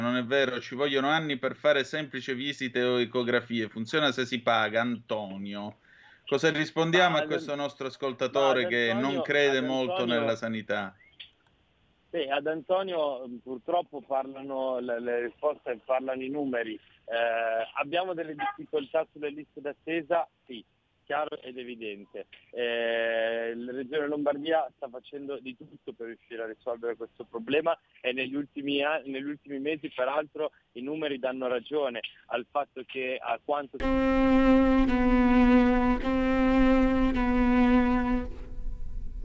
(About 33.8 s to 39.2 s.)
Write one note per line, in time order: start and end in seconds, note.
33.80 34.87 C4
34.87 35.98 B3
36.02 37.13 C4
37.14 38.25 B3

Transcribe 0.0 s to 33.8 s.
non è vero, ci vogliono anni per fare semplici visite o ecografie, funziona se si paga, Antonio. Cosa rispondiamo ma, a questo nostro ascoltatore Antonio, che non crede molto Antonio, nella sanità? Beh, ad Antonio purtroppo parlano le, le risposte, parlano i numeri. Eh, abbiamo delle difficoltà sulle liste d'attesa? Sì, chiaro ed evidente. Eh, la Regione Lombardia sta facendo di tutto per riuscire a risolvere questo problema e negli ultimi, negli ultimi mesi peraltro i numeri danno ragione al fatto che a quanto